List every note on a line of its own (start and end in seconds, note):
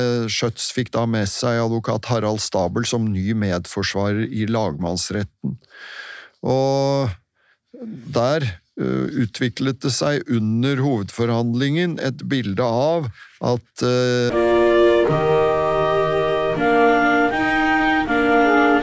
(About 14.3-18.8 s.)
14.30 15.05 A#3
14.30 15.08 F4
14.30 18.43 A#4
14.30 15.06 D5
15.06 16.55 D#3
15.06 16.56 G4
15.06 16.56 D#5
16.55 17.30 A#3
16.55 17.31 D4
16.55 17.30 F5
17.30 18.05 D#4
17.30 18.07 D#4
17.30 18.05 G5
18.06 18.81 A#3
18.06 18.82 D4
18.06 18.81 F5
18.43 18.80 G#4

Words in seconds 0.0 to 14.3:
Schjøtz fikk da med seg advokat Harald Stabel som ny medforsvarer i lagmannsretten. Og der utviklet det seg under hovedforhandlingen et bilde av at